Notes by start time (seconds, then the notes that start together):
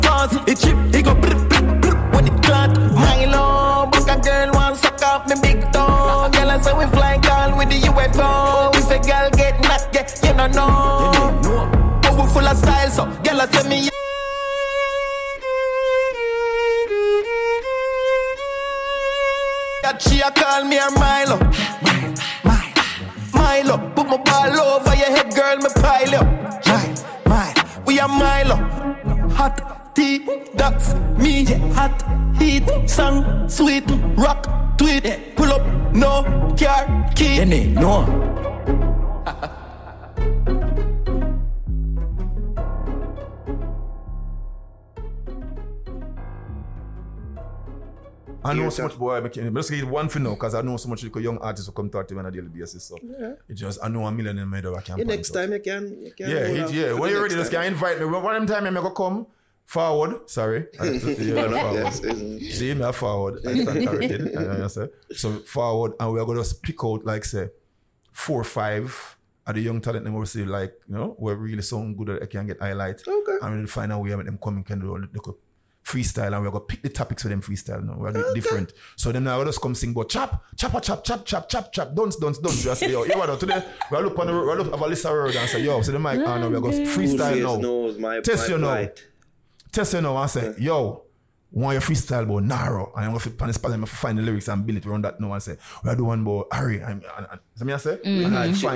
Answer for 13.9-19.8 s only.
13.90 C#5
15.41 C5
16.13 A#4
16.88 G#4
17.24 A#4
17.62 C5
18.36 C#5